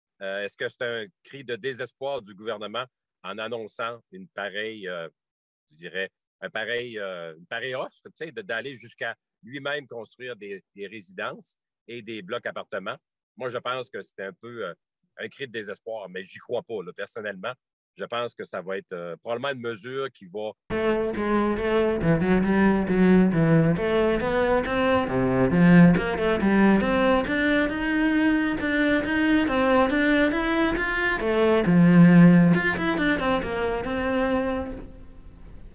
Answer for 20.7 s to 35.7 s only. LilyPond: \new Staff \with { instrumentName = "cello" } { \time 4/4 \tempo 4 = 137 a4 gis4 a4 e8 fis8 | g4 fis4 e4 a4 | b4 c'4 c4 f4 | ais8 a8 g4 c'4 d'4 |
dis'2 d'4 dis'4 | c'4 d'4 e'4 f'4 | a4 f2 f'8 e'8 | d'8 c'8 ais4 c'2 | }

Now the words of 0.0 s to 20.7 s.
Euh, est-ce que c'est un cri de désespoir du gouvernement en annonçant une pareille, euh, je dirais, un pareil, euh, une pareille offre, d'aller jusqu'à lui-même construire des, résidences et des blocs appartements? Moi, je pense que c'est un peu un cri de désespoir, mais j'y crois pas, personnellement. Je pense que ça va être probablement une mesure qui va